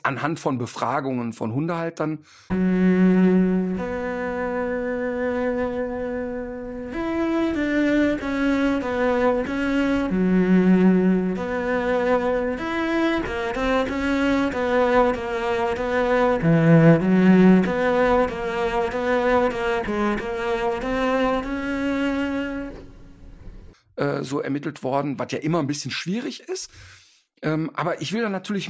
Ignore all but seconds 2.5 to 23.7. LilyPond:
\new Staff \with { instrumentName = "cello" } { \time 4/4 \tempo 4 = 95 fis2 b2~ | b2. e'4 | d'4 cis'4 b4 cis'4 | fis2 b2 |
e'4 ais8 c'8 cis'4 b4 | ais4 b4 e4 fis4 | b4 ais4 b4 ais8 gis8 | ais4 c'4 cis'2 | }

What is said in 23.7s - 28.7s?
äh, so ermittelt worden, was ja immer ein bisschen schwierig ist. Ähm, aber ich will da natürlich